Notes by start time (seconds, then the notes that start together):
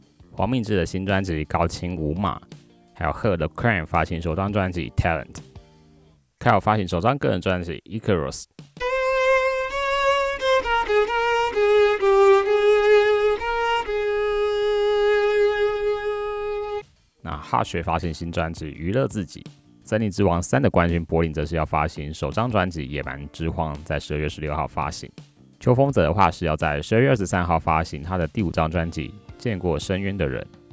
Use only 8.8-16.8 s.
8.80 C5
9.70 C#5
10.39 C5
10.63 A#4
10.87 G#4
11.07 A#4
11.54 G#4
12.00 G4
12.45 G#4
13.39 A#4
13.85 G#4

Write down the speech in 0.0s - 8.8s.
黄明志的新专辑《高清无码》，还有贺的 Crane 发行首张专辑《Talent》。凯尔发行首张个人专辑《Icarus》，